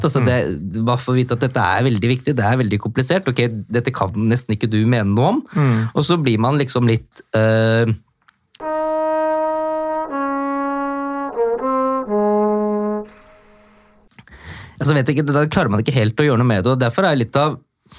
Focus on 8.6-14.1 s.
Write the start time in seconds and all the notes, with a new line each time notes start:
8.60 D#4
10.08 C#4
11.33 A#3
11.58 C4
12.06 G#3